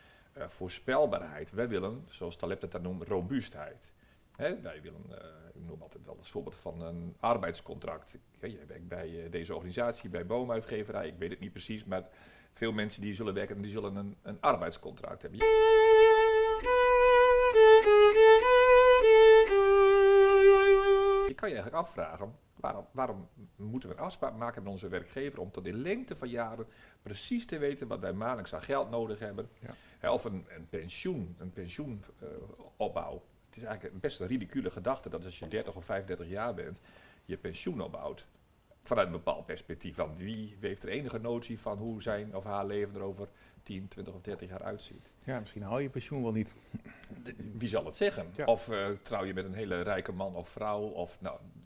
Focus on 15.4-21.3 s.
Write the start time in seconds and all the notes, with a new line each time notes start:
15.40 A4
16.64 B4
17.53 A4
17.84 G#4
18.14 A4
18.41 B4
19.01 A4
19.48 G4